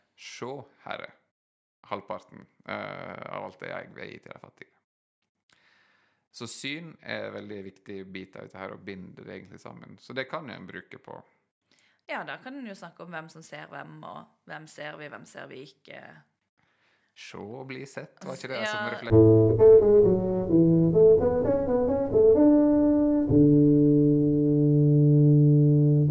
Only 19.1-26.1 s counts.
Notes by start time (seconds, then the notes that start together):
19.10 A2
19.58 A3
19.80 G#3
20.04 F#3
20.49 E3
20.93 A3
21.20 B3
21.44 C#4
21.67 B3
21.87 C#4
22.12 A3
22.34 D4
23.29 D3